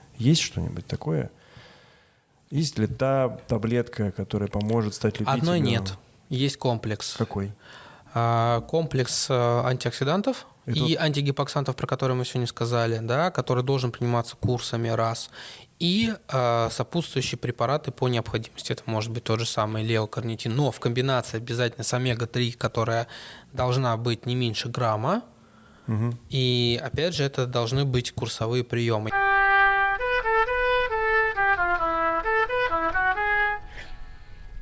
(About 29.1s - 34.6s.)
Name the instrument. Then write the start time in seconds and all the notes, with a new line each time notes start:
oboe
29.10 G4
29.99 B4
30.23 A4
30.46 B4
30.89 A4
31.35 G4
31.56 F4
31.78 E4
32.23 A4
32.48 B4
32.69 E4
32.93 F#4
33.14 G#4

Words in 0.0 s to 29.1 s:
Есть что-нибудь такое? Есть ли та таблетка, которая поможет стать любителем? Одной нет. Есть комплекс. Какой? А, комплекс э, антиоксидантов и, и антигипоксантов, про которые мы сегодня сказали, да, который должен приниматься курсами раз, и э, сопутствующие препараты по необходимости. Это может быть тот же самый леокарнитин, но в комбинации обязательно с омега-3, которая должна быть не меньше грамма, и опять же, это должны быть курсовые приемы.